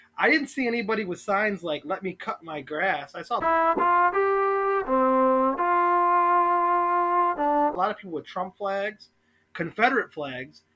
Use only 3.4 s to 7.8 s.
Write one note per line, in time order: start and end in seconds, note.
3.40 3.76 E4
3.78 4.13 F4
4.13 4.85 G4
4.86 5.57 C4
5.57 7.36 F4
7.36 7.72 D4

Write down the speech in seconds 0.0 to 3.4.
I didn't see anybody with signs like "Let me cut my grass." I saw a